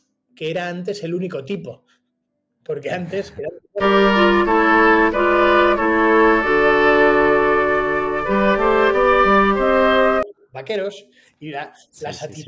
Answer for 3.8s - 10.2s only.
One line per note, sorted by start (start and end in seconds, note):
3.80 4.44 G3
3.80 4.10 G4
3.80 4.44 A#4
3.80 4.45 D5
4.15 4.47 F4
4.45 5.11 A3
4.45 5.13 E4
4.45 5.11 A4
4.45 5.10 C#5
5.11 5.78 G#3
5.11 5.78 F4
5.11 5.76 B4
5.11 5.76 D5
5.76 6.44 A3
5.76 6.42 E4
5.76 8.23 A4
5.76 6.41 C#5
6.41 8.25 D3
6.41 8.23 F#4
6.41 9.54 D5
8.24 8.57 G3
8.24 10.23 G4
8.24 8.57 B4
8.57 8.89 A3
8.57 8.93 C5
8.92 9.24 B3
8.92 9.55 D5
9.24 9.57 G3
9.55 10.23 C4
9.55 10.21 C5
9.55 10.23 D#5